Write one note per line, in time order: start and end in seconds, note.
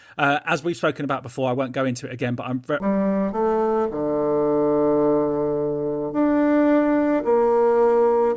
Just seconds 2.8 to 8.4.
2.80 3.32 G3
3.32 3.87 A3
3.91 6.12 D3
6.12 7.23 D4
7.24 8.35 A#3